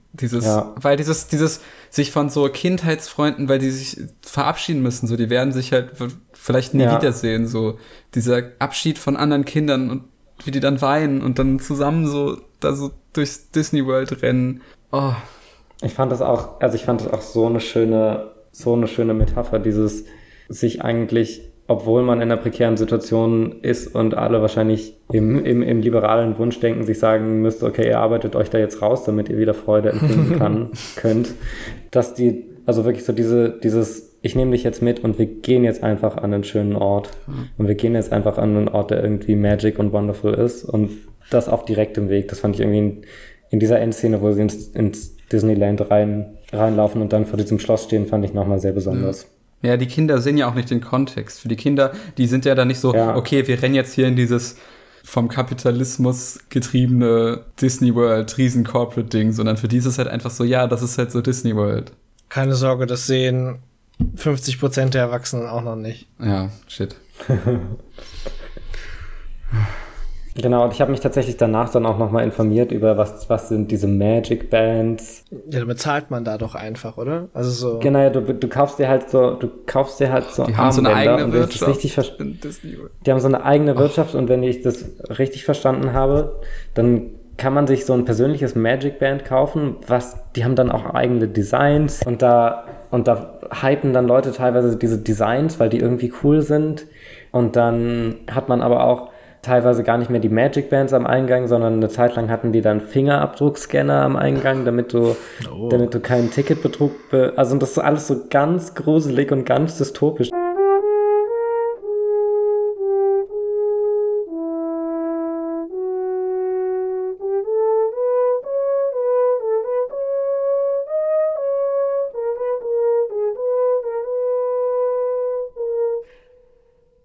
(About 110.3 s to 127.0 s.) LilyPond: \new Staff \with { instrumentName = "horn" } { \time 4/4 \tempo 4 = 122 f'8 g'8 gis'4 ais'4 gis'4~ | gis'4 g'4 gis'2 | e'2. fis'4~ | fis'2 g'8 a'4 b'8~ |
b'8 cis''4 b'4 a'8 b'8 cis''8~ | cis''4. dis''4 cis''4. | ais'8 b'8 ais'4 gis'8 b'4 ais'8 | b'2. ais'4 | }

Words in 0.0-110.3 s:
Dieses, ja. weil dieses, dieses sich von so Kindheitsfreunden, weil die sich verabschieden müssen, so, die werden sich halt vielleicht nie ja. wiedersehen, so. Dieser Abschied von anderen Kindern und wie die dann weinen und dann zusammen so da so durchs Disney World rennen. Oh. Ich fand das auch, also ich fand das auch so eine schöne, so eine schöne Metapher, dieses sich eigentlich, obwohl man in einer prekären Situation ist und alle wahrscheinlich im, im, im liberalen Wunschdenken sich sagen müsste, okay, ihr arbeitet euch da jetzt raus, damit ihr wieder Freude empfinden kann, könnt, dass die, also wirklich so diese, dieses ich nehme dich jetzt mit und wir gehen jetzt einfach an einen schönen Ort. Mhm. Und wir gehen jetzt einfach an einen Ort, der irgendwie magic und wonderful ist. Und das auf direktem Weg. Das fand ich irgendwie in, in dieser Endszene, wo sie ins, ins Disneyland rein, reinlaufen und dann vor diesem Schloss stehen, fand ich nochmal sehr besonders. Ja. ja. die Kinder sehen ja auch nicht den Kontext. Für die Kinder, die sind ja da nicht so, ja. okay, wir rennen jetzt hier in dieses vom Kapitalismus getriebene Disney World riesen Corporate Ding, sondern für die ist es halt einfach so, ja, das ist halt so Disney World. Keine Sorge, das sehen 50 Prozent der Erwachsenen auch noch nicht. Ja, shit. Genau, und ich habe mich tatsächlich danach dann auch nochmal informiert über was, was sind diese Magic Bands. Ja, da bezahlt man da doch einfach, oder? Also so. Genau, du, du kaufst dir halt so, du kaufst dir halt so Die haben so eine eigene Wirtschaft. die haben so eine eigene Wirtschaft und wenn ich das richtig verstanden habe, dann kann man sich so ein persönliches Magic Band kaufen, was, die haben dann auch eigene Designs und da, und da hypen dann Leute teilweise diese Designs, weil die irgendwie cool sind. Und dann hat man aber auch teilweise gar nicht mehr die Magic Bands am Eingang, sondern eine Zeit lang hatten die dann Fingerabdruckscanner am Eingang, damit du, oh. damit du keinen Ticketbetrug, be also das ist alles so ganz gruselig und ganz dystopisch,